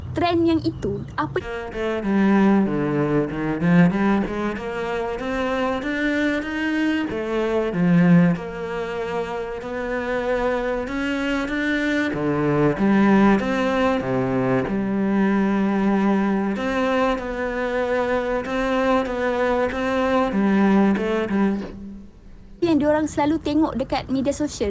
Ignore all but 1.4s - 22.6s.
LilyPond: \new Staff \with { instrumentName = "cello" } { \time 4/4 \tempo 4 = 95 ais8 a8 g4 d4 dis8 f8 | g8 gis8 ais4 c'4 d'4 | dis'4 a4 f4 ais4~ | ais4 b2 cis'4 |
d'4 d4 g4 c'4 | c4 g2. | c'4 b2 c'4 | b4 c'4 g4 a8 g8 | }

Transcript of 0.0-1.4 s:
trend yang itu. Apa